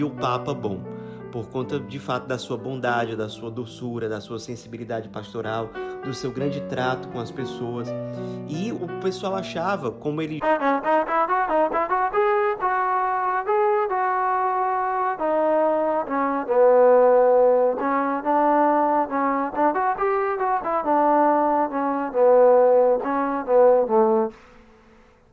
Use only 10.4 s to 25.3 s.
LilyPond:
\new Staff \with { instrumentName = "trombone" } { \time 4/4 \tempo 4 = 138 dis'8 cis'8 dis'8 e'8 fis'8 dis'8 e'8 fis'8 | gis'4 fis'2 gis'4 | fis'2. dis'4~ | dis'4 cis'4 b2~ |
b4 cis'4 d'2 | cis'4 d'8 fis'8 g'4 fis'8 e'8 | d'2 cis'4 b4~ | b4 cis'4 b4 a4 | }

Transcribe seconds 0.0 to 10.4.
o Papa Bom por conta de fato da sua bondade, da sua doçura, da sua sensibilidade pastoral, do seu grande trato com as pessoas. E o pessoal achava, como ele